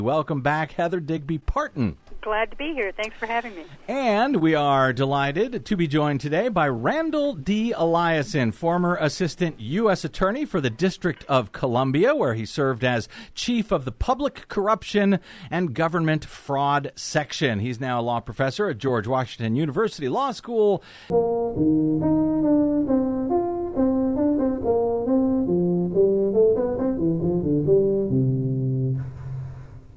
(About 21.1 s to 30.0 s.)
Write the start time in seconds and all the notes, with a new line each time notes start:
21.10 A#3
21.56 D#3
22.01 D#4
22.42 D4
22.87 C4
23.29 F4
23.76 C4
24.16 D4
24.38 C4
24.64 A#3
25.05 C4
25.47 F3
25.94 G3
26.33 A3
26.55 B3
26.78 C4
26.97 E3
27.21 F3
27.42 D3
27.66 G3
28.09 C3